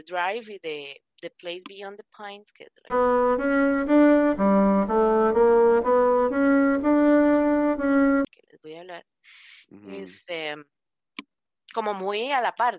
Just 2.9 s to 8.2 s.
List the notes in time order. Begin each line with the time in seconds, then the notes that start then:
2.90 B3
3.37 C#4
3.86 D4
4.37 G3
4.87 A3
5.33 A#3
5.83 B3
6.29 C#4
6.82 D4
7.77 C#4